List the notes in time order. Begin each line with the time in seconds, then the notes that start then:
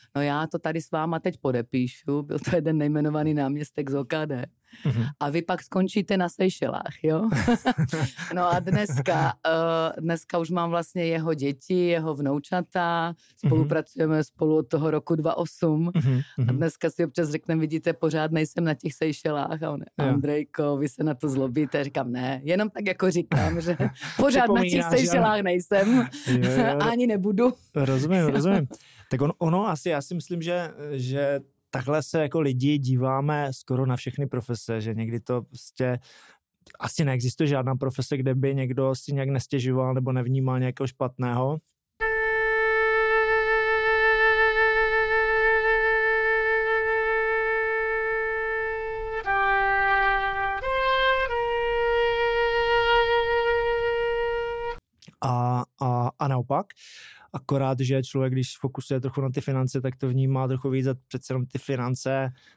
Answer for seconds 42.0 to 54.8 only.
42.00 A4
49.24 G4
50.62 C5
51.29 A#4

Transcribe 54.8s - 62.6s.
A, a, a naopak, akorát, že člověk, když fokusuje trochu na ty finance, tak to vnímá trochu víc a přece jenom ty finance